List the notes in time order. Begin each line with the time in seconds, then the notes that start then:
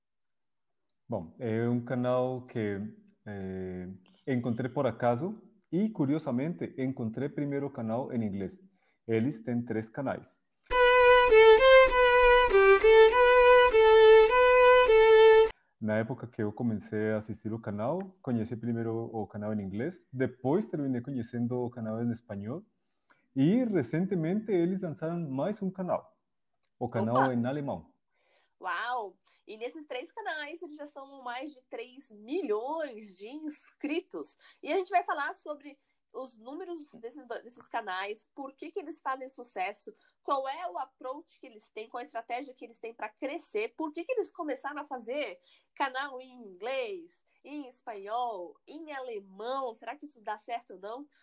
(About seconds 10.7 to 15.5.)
10.71 B4
11.29 A4
11.58 C5
11.90 B4
12.51 G4
12.82 A4
13.11 B4
13.71 A4
14.29 B4
14.87 A4